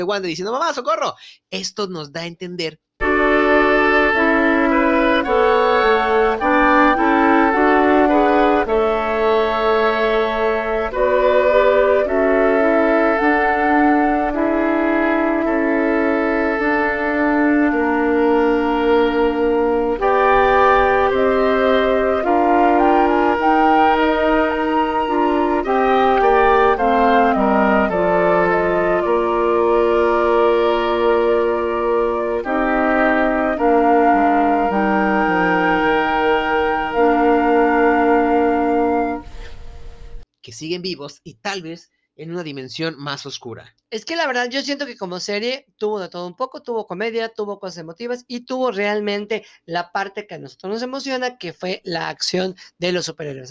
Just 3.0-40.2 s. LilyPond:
<<
  \new Staff \with { instrumentName = "flute" } { \time 4/4 \tempo 4 = 53 d''4 e''4 fis''4 g''4 | fis''4 e''2 d''4 | e''4 fis''4 e''2 | f''2. g''4 |
dis''4 f''8 g''16 gis''16 g''8 dis''8 ais''4 | g''4 f''8 dis''8 d''8 dis''8 d''4~ | d''2 dis''4 f''4 | g''2 f''2 | }
  \new Staff \with { instrumentName = "oboe" } { \time 4/4 a'4. b'8 cis''4 d''8 a'8~ | a'8 b'8 cis''2 b'4 | a'2 gis'4 a'4~ | a'4 ais'2 d''4 |
c''4 ais'2. | dis''8 d''8 c''8 ais'8 a'4 ais'4~ | ais'2 g'4 ais'4~ | ais'1 | }
  \new Staff \with { instrumentName = "clarinet" } { \time 4/4 fis'4 e'4 a'4 d'8 e'8 | fis'8 gis'8 a'2 fis'8 g'8 | fis'8 e'8 d'4 e'2 | d'2. g'4~ |
g'4 f'4 dis'4. f'8 | g'4 c'4 f'2~ | f'2 dis'4 d'4 | dis'2 d'2 | }
  \new Staff \with { instrumentName = "bassoon" } { \time 4/4 d'4 cis'4 b8 a8 b8 cis'8 | d'4 a2 b4 | cis'4 d'2 cis'4 | d'4 ais2 b4 |
c'4 d'4 dis'4. d'8 | c'8 ais8 a8 g8 f4 ais4~ | ais2 c'4 ais8 gis8 | g8 f8 dis4 ais2 | }
>>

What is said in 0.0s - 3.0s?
de Wanda, diciendo, mamá, socorro. Esto nos da a entender